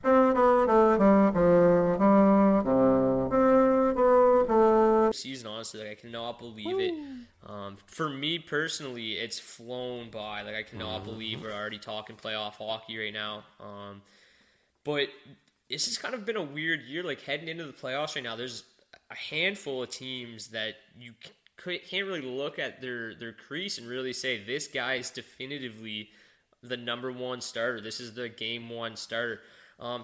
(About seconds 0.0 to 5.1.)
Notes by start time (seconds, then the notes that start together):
0.03 C4
0.34 B3
0.66 A3
0.98 G3
1.34 F3
1.98 G3
2.63 C3
3.29 C4
3.95 B3
4.48 A3